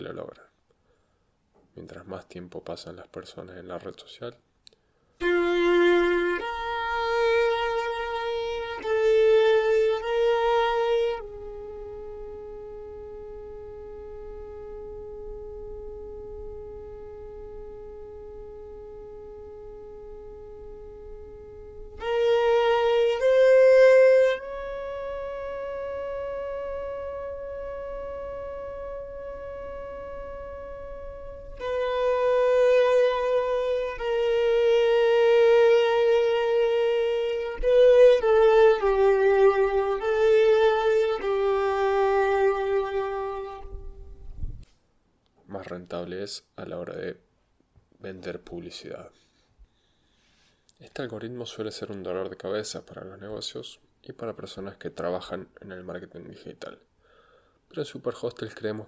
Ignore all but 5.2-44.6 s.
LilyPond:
\new Staff \with { instrumentName = "violin" } { \time 4/4 \tempo 4 = 50 f'4 ais'2 a'4 | ais'4 gis'2.~ | gis'1~ | gis'2 ais'4 c''4 |
cis''1~ | cis''2 b'2 | ais'2. b'8 a'8 | g'4 a'4 g'2 | }